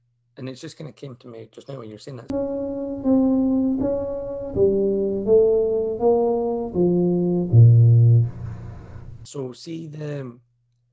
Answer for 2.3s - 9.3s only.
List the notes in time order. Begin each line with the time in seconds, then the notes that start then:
2.30 C#4
3.04 C4
3.80 C#4
4.55 G3
5.25 A3
5.99 A#3
6.74 F3
7.51 A#2